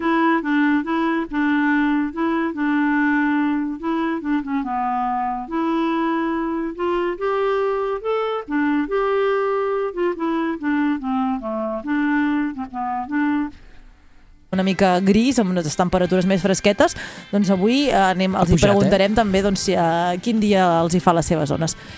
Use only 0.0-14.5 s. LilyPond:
\new Staff \with { instrumentName = "clarinet" } { \time 4/4 \tempo 4 = 142 e'4 d'4 e'4 d'4~ | d'4 e'4 d'2~ | d'4 e'4 d'8 cis'8 b4~ | b4 e'2. |
f'4 g'2 a'4 | d'4 g'2~ g'8 f'8 | e'4 d'4 c'4 a4 | d'4.~ d'16 c'16 b4 d'4 | }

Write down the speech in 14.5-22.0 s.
una mica gris, amb unes temperatures més fresquetes, doncs avui eh, anem, els hi pujat, preguntarem també doncs, si, uh, quin dia els hi fa les seves zones.